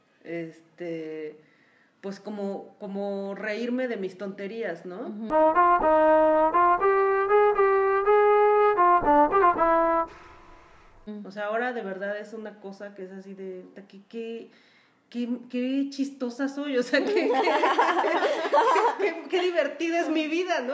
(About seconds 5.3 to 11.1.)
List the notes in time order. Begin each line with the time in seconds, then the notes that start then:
5.30 D#4
5.55 F4
5.82 D#4
6.52 F4
6.80 G4
7.29 G#4
7.55 G4
8.05 G#4
8.76 F4
9.04 D4
9.32 G4
9.41 F4
9.57 E4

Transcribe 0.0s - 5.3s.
este, pues como, como reírme de mis tonterías, ¿no?